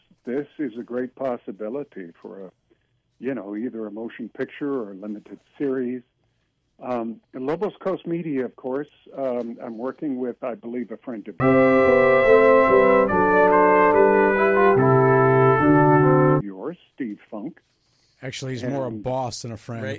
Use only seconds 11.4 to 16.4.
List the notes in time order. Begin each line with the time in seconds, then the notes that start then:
11.40 C4 G4 C5 E5
11.85 B3
12.24 A3 C4
12.68 G3 B4
13.07 F#3 D4 A4 D5
13.51 C5
13.92 G3 B4
14.35 E4 G4
14.55 F4
14.75 C3 E4 A4
15.59 D3 D4 F#4
16.01 C4